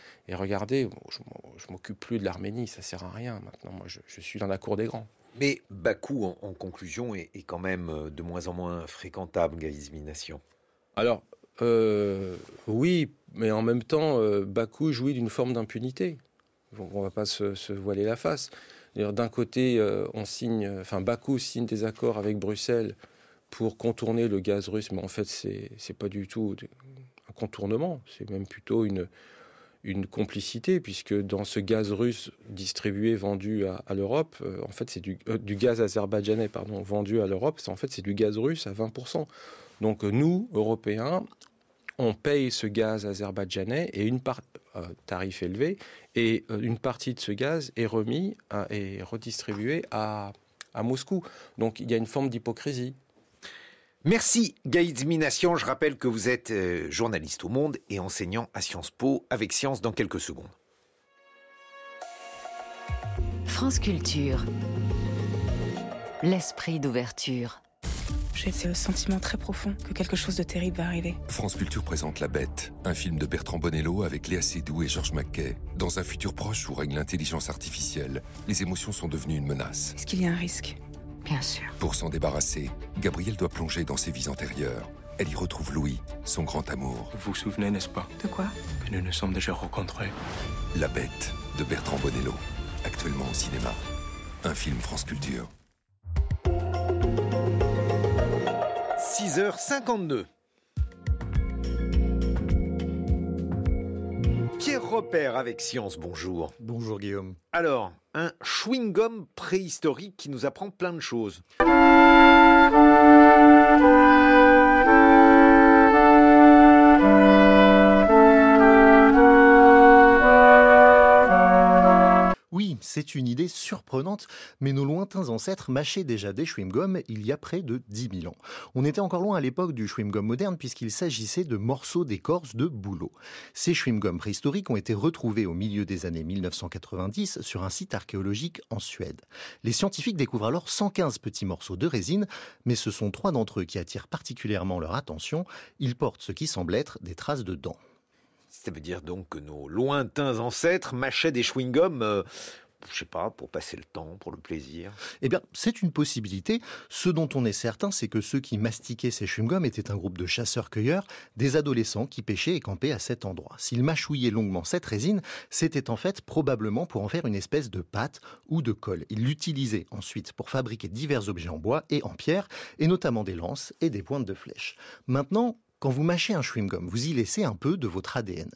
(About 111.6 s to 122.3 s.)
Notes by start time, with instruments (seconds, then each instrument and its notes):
111.60 clarinet E4, flute A5
111.66 bassoon C#4, oboe F5
112.70 bassoon D4, clarinet D4, oboe A4, flute F#5
113.79 bassoon B3, oboe B4, flute G5
114.83 bassoon C#4, clarinet E4, oboe A4
115.91 bassoon D4, clarinet D4, flute F#5
116.98 bassoon G3, oboe B4, flute E5
118.06 bassoon A3, clarinet C#4, oboe A4
118.58 oboe G4
119.11 bassoon A#3, oboe F#4, flute F#5
120.19 clarinet B3, bassoon B3, flute D5
121.24 bassoon F#3, clarinet A#3, flute C#5
121.81 oboe E4